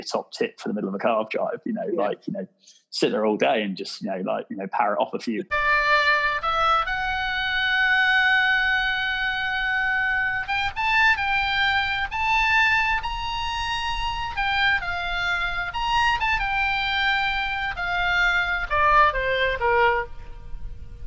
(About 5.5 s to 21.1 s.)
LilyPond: \new Staff \with { instrumentName = "oboe" } { \time 4/4 \tempo 4 = 132 d''2 e''4 fis''4~ | fis''1~ | fis''2. g''8 a''8~ | a''8 g''2 a''4.~ |
a''8 ais''2. g''8~ | g''8 f''2 ais''4 a''8 | g''2. f''4~ | f''4 d''4 c''4 ais'4 | }